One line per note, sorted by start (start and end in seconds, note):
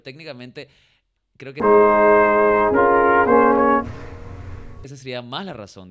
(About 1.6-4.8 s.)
1.60 2.70 G#3
1.60 2.73 D#4
1.60 3.83 G#4
1.60 2.72 C5
2.70 3.25 C#4
2.70 3.27 F4
2.70 3.26 A#4
3.25 3.80 A#3
3.25 3.83 C#4
3.25 3.54 C5
3.56 3.84 C#5